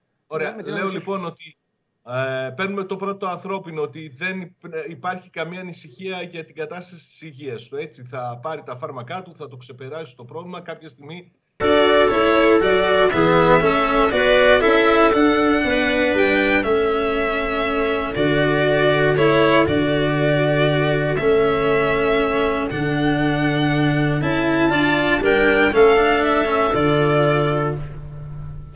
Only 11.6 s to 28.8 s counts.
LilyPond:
<<
  \new Staff \with { instrumentName = "violin" } { \time 4/4 \tempo 4 = 119 d''4 cis''4 d''4 e''4~ | e''4 d''4 e''4 fis''4~ | fis''4 g''4 e''2~ | e''4 d''2 cis''4 |
d''2. e''4~ | e''2 fis''2~ | fis''4 a''2 g''4 | f''4 e''4 d''2 | }
  \new Staff \with { instrumentName = "clarinet" } { \time 4/4 a'2. gis'4 | a'4 b'4 a'2 | b'2 a'2~ | a'1~ |
a'1~ | a'1~ | a'2 d''4 ais'4 | a'1 | }
  \new Staff \with { instrumentName = "cello" } { \time 4/4 fis'4 e'4 fis'4 b4 | cis'4 fis'4 e'4 d'4~ | d'2 cis'2~ | cis'4 fis'2 e'4 |
fis'2. cis'4~ | cis'2 d'2~ | d'4 e'4 f'4 d'4 | cis'8 d'4 cis'8 f'2 | }
  \new Staff \with { instrumentName = "tuba" } { \time 4/4 d'4 a4 fis4 e4 | a4 b4 cis'4 d'4 | b4 g4 a2~ | a4 d2 a4 |
d2. a4~ | a2 d2~ | d4 cis'4 d'4 g4 | a2 d2 | }
>>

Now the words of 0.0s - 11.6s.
Ωραία. Λέω λοιπόν ότι ε, παίρνουμε το πρώτο ανθρώπινο ότι δεν υπάρχει καμία ανησυχία για την κατάσταση της υγείας του. Έτσι θα πάρει τα φάρμακά του, θα το ξεπεράσει το πρόβλημα, κάποια στιγμή